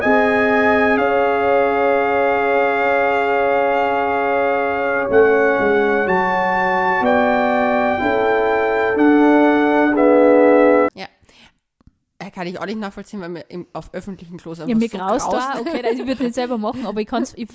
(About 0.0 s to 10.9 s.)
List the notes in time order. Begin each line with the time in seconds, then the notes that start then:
0.00 C4 G#4 D#5 G#5
0.97 C#4 C#5 F5
5.09 A3 C#4 F#5
5.59 G#3
6.05 F#3 F#4 A5
7.00 B3 D5 G5
7.98 C#4 E4 A4
8.94 D4 F#5
9.91 B3 G#4 E5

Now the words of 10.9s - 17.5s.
Ja. Äh, Kann ich auch nicht nachvollziehen, weil mir im, auf öffentlichen Klos einfach Ja, mir so graust da, okay, also ich würde es nicht selber machen, aber ich kann's, ich,